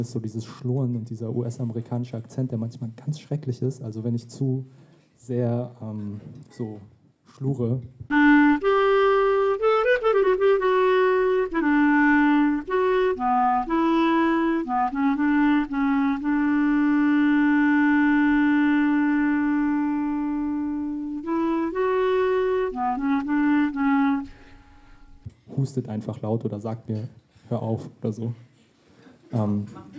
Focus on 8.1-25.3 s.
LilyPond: \new Staff \with { instrumentName = "clarinet" } { \time 4/4 \tempo 4 = 119 d'4 g'2 a'8 b'16 a'16 | g'16 fis'16 g'8 fis'4.~ fis'16 e'16 d'4~ | d'4 fis'4 b4 e'4~ | e'4 b8 cis'8 d'4 cis'4 |
d'1~ | d'1~ | d'2 e'4 fis'4~ | fis'4 b8 cis'8 d'4 cis'4 | }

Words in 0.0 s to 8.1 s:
ist, so dieses Schlurren und dieser US-amerikanische Akzent, der manchmal ganz schrecklich ist. Also wenn ich zu sehr ähm, so schlure,